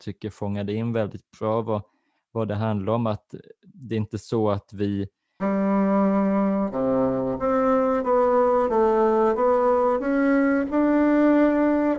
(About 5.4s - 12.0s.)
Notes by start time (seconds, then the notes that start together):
5.40 G3
6.71 C3
7.39 C4
8.03 B3
8.69 A3
9.35 B3
9.99 C#4
10.70 D4